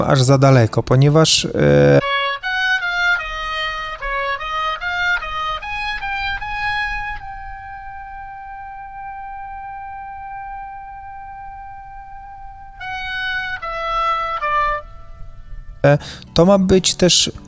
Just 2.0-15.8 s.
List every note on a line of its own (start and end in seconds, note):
2.00 2.38 C#5
2.42 2.81 F#5
2.81 3.18 F5
3.18 3.98 D#5
4.01 4.38 C#5
4.38 4.78 D#5
4.80 5.20 F5
5.21 5.61 D#5
5.61 6.01 G#5
6.01 6.40 G5
6.40 7.20 G#5
7.20 12.79 G5
12.79 13.59 F#5
13.61 14.41 E5
14.41 14.81 D5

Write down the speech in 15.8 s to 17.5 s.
to ma być też